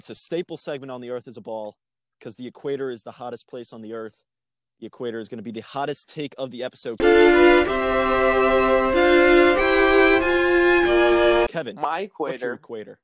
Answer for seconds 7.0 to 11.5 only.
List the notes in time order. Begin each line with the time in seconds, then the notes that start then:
7.00 D4 F4 A4 F5
7.33 B4
7.64 C4 G4 C5 E5
8.92 D4 F4 F5
9.54 E4 G4 G5
10.20 F4 G#5
10.85 A#3 D5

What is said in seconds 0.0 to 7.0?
It's a staple segment on the Earth as a ball because the equator is the hottest place on the Earth. The equator is going to be the hottest take of the episode.